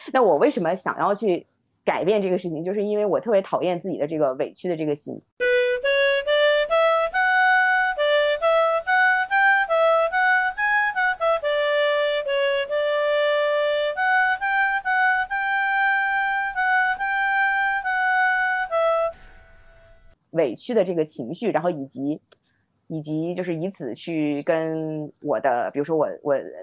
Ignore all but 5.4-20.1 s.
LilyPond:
\new Staff \with { instrumentName = "clarinet" } { \time 4/4 \tempo 4 = 140 b'4 cis''4 d''4 e''4 | fis''2 d''4 e''4 | fis''4 g''4 e''4 fis''4 | gis''4 fis''8 e''8 d''2 |
cis''4 d''2. | fis''4 g''4 fis''4 g''4~ | g''2 fis''4 g''4~ | g''4 fis''2 e''4 | }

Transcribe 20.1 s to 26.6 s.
委屈的这个情绪，然后以及以及就是以此去跟我的，比如说我我